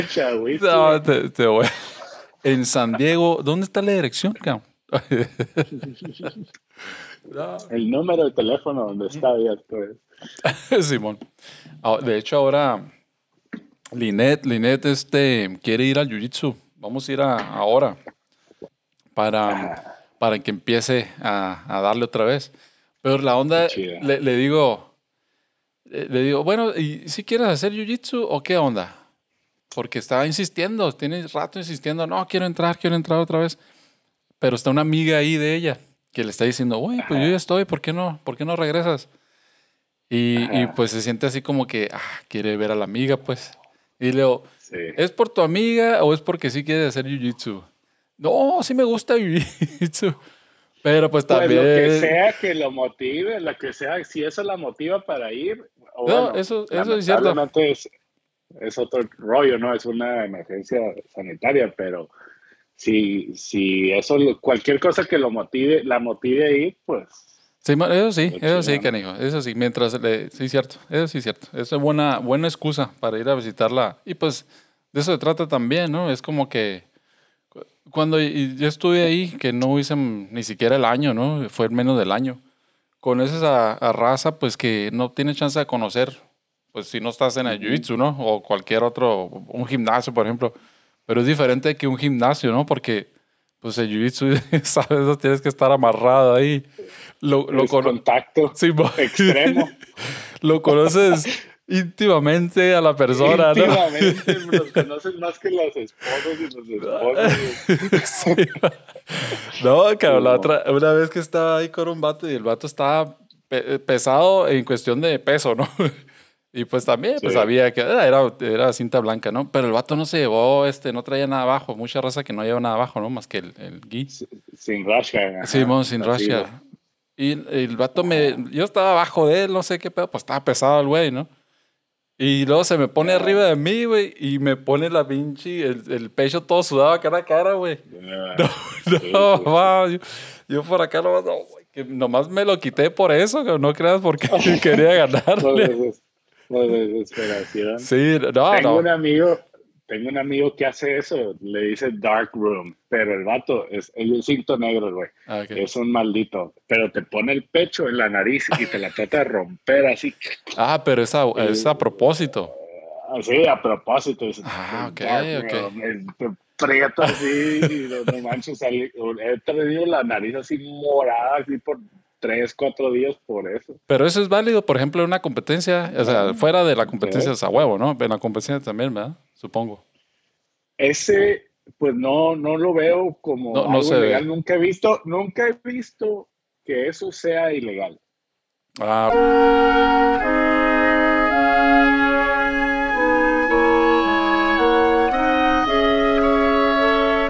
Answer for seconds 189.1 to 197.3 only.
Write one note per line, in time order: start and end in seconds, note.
189.10 190.19 A#3
189.10 190.21 C#4
189.10 190.18 A#4
189.10 190.22 F#5
190.18 191.30 C4
190.18 191.30 D#4
190.18 193.45 G#4
190.18 191.30 D#5
191.30 192.93 C#4
191.30 191.85 F5
191.87 192.39 C#5
192.39 194.56 G#5
192.93 193.48 B3
192.93 193.46 D#4
193.46 194.03 A#3
193.46 195.10 E4
193.46 195.12 C#5
194.04 194.57 G#3
194.56 195.10 A#3
194.56 195.65 F#5
195.10 195.64 C4
195.10 195.66 D#4
195.10 196.21 D#5
195.66 197.29 C#4
195.66 196.75 G#4
195.66 197.29 E5
196.22 197.29 C#5
196.78 197.29 A4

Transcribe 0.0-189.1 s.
el chavito. No, te, te voy. En San Diego, ¿dónde está la dirección, cabrón? El número de teléfono donde está abierto es. Simón. Ah, de hecho, ahora Linet, Linet este, quiere ir al Jiu-Jitsu. Vamos a ir ahora para, para que empiece a, darle otra vez. Pero la onda, le, digo, le, digo, bueno, ¿y si quieres hacer Jiu-Jitsu o qué onda? Porque estaba insistiendo, tiene rato insistiendo, no, quiero entrar, quiero entrar otra vez. Pero está una amiga ahí de ella que le está diciendo, uy, pues yo ya estoy, ¿por qué no? ¿Por qué no regresas? Y, y, pues se siente así como que ah, quiere ver a la amiga, pues. Y le digo, ¿es por tu amiga o es porque sí quiere hacer jiu-jitsu? No, sí me gusta jiu-jitsu. Pero pues también. Pues lo que sea que lo motive, lo que sea, si eso la motiva para ir. no, eso, eso es cierto. Es, es otro rollo, ¿no? Es una emergencia sanitaria, pero si, si eso, cualquier cosa que lo motive, la motive ahí, pues. Sí, eso sí, eso sí, canijo, eso sí, mientras le, sí, cierto, eso sí, cierto, eso es buena, buena excusa para ir a visitarla, y pues de eso se trata también, ¿no? Es como que cuando yo estuve ahí, que no hice ni siquiera el año, ¿no? Fue menos del año, conoces a, a raza, pues que no tiene chance de conocer, pues si no estás en el jiu-jitsu, ¿no? O cualquier otro, un gimnasio, por ejemplo, pero es diferente que un gimnasio, ¿no? Porque pues el jiu-jitsu, sabes, tienes que estar amarrado ahí. Lo, lo contacto sí, extremo. lo conoces íntimamente a la persona, ¿no? Íntimamente, los conoces más que los esposos y los esposos. sí. No, cabrón, la otra, una vez que estaba ahí con un vato y el vato estaba pesado en cuestión de peso, ¿no? Y pues también, pues sabía que ah, era, era cinta blanca, ¿no? Pero el vato no se llevó, este, no traía nada abajo. Mucha raza que no lleva nada abajo, ¿no? Más que el, el gui. Sin rasca. Sí, sin rasca. Y el vato me... Yo estaba abajo de él, no sé qué pedo. Pues estaba pesado el güey, ¿no? Y luego se me pone arriba de mí, güey, y me pone la pinche, el, el pecho todo sudado cara a cara, güey. No, no, yo, yo, por acá nomás, no, güey, que nomás me lo quité por eso, que no creas porque quería ganarle de desesperación. Sí, no, tengo un amigo, tengo un amigo que hace eso, le dice dark room, pero el vato es el cinto negro, güey. Ah, es un maldito, pero te pone el pecho en la nariz y te la trata de romper así. Ah, pero es a, es a propósito. Ah, sí, a propósito. ah, ok, ok. Te así y no, manches, he tenido la nariz así morada, así por tres, cuatro días por eso. Pero eso es válido, por ejemplo, en una competencia, o sea, fuera de la competencia es a huevo, ¿no? En la competencia también, ¿verdad? Supongo. Ese, pues no, no lo veo como no, algo ilegal. Nunca he visto, nunca he visto que eso sea ilegal. Ah,